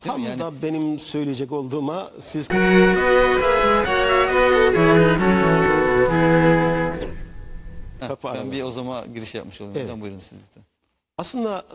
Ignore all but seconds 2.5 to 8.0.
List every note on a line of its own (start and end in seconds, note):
2.50 2.93 F#3
2.50 3.40 F#4
2.50 2.95 A#4
2.50 2.95 F#5
2.93 3.38 B3
2.93 3.85 B4
2.93 3.40 D#5
3.39 3.61 A#3
3.39 3.85 G#4
3.39 3.83 E5
3.61 3.84 G#3
3.83 4.28 A#3
3.83 4.75 F#4
3.83 4.29 C#5
3.83 4.06 F#5
4.08 4.26 E5
4.26 4.73 B3
4.26 4.52 B4
4.26 4.71 D#5
4.53 4.71 A4
4.71 5.18 E3
4.71 4.97 E4
4.71 5.16 G#4
4.71 4.95 C#5
4.95 5.18 D#4
4.95 5.17 B4
5.18 5.40 F#3
5.18 5.63 C#4
5.18 6.10 F#4
5.18 6.09 A4
5.40 5.63 E3
5.65 5.86 D#3
5.65 7.00 B3
5.86 6.07 B2
6.07 6.97 E3
6.07 7.00 E4
6.07 6.98 G#4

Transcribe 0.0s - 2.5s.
Değil Tam? Yani, da benim söyleyecek olduğuma siz